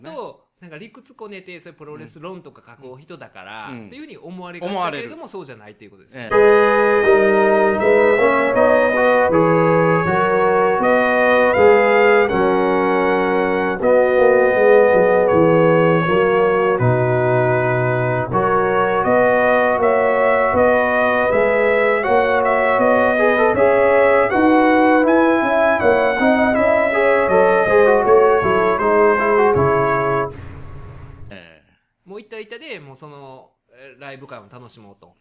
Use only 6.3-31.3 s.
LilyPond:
<<
  \new Staff \with { instrumentName = "trumpet" } { \time 4/4 \tempo 4 = 80 dis''2 e''4 dis''4 | cis''2 dis''4 f''4 | fis''2 dis''2 | cis''2 b'2 |
cis''4 dis''4 e''4 dis''4 | e''4 fis''8 e''8 dis''4 e''4 | fis''4 gis''4 fis''4 e''4 | dis''4 cis''4 c''4 cis''4 | }
  \new Staff \with { instrumentName = "horn" } { \time 4/4 b'4 ais'4 b'8 cis''4 b'8~ | b'4 ais'4 b'2 | ais'2 fis'4 gis'4~ | gis'4 fis'2. |
ais'4 b'4 cis''4 b'4~ | b'4 cis''4. b'8 cis''4 | b'4. e''8 cis''8 dis''4 cis''8~ | cis''8 c''8 cis''8 a'8 gis'2 | }
  \new Staff \with { instrumentName = "trombone" } { \time 4/4 gis'4 dis'4. cis'8 dis'8 fis'8 | gis'4 fis'2 gis'4 | cis'2 b2~ | b4 ais4 dis'2 |
fis'1 | gis'4 fis'4. gis'16 a'16 gis'4 | fis'4 e'4. dis'8 e'8 gis'8 | a'8 gis'16 fis'8. e'8 dis'8 e'16 fis'16 e'4 | }
  \new Staff \with { instrumentName = "tuba" } { \time 4/4 gis4 g4 gis8 ais8 b4 | e4 fis4 b4 gis4 | fis2 b8 ais8 gis8 fis8 | e4 fis4 b,2 |
fis4 b4 ais4 b4 | gis4 ais4 b4 cis'4 | dis'4 e'8 cis'8 ais8 c'8 cis'4 | fis8 gis8 a8 fis8 gis4 cis4 | }
>>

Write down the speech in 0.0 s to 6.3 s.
と、なんか理屈こねて、そういうプロレス論とか書く人だから、うんっていうふうに思われがちだけれども、そうじゃないっていうことですよね。